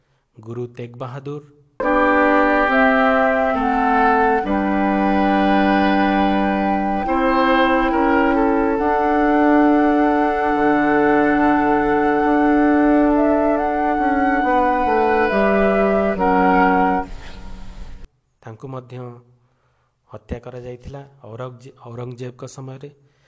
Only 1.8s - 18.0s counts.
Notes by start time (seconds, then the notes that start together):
1.80 B3 D4 G4 D5
2.67 C4 E5
3.54 A3 A4 F#5
4.43 G3 D4 B4 G5
7.04 C4 E4 C5
7.91 C#4 A#4
8.35 A4
8.77 D4 F#5
10.54 D3
12.24 D4
13.15 E5
13.57 F#5
13.98 C#4
14.42 B3 B4
14.85 A3
15.28 G3 G4 E5
16.15 F#3 C#4 A#4 F#5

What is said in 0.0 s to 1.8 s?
ଗୁରୁ ତେଗ ବାହାଦୁର